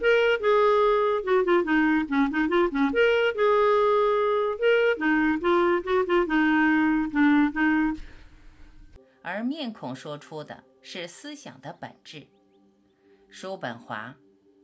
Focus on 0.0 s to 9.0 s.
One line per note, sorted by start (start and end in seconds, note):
0.00 0.40 A#4
0.40 1.23 G#4
1.23 1.44 F#4
1.44 1.63 F4
1.63 2.05 D#4
2.08 2.29 C#4
2.30 2.48 D#4
2.48 2.69 F4
2.70 2.91 C#4
2.92 3.34 A#4
3.35 4.58 G#4
4.58 4.97 A#4
4.97 5.39 D#4
5.40 5.82 F4
5.83 6.04 F#4
6.06 6.26 F4
6.26 7.10 D#4
7.11 7.52 D4
7.52 7.94 D#4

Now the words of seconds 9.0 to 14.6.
而面孔说出的是思想的本质。叔本华，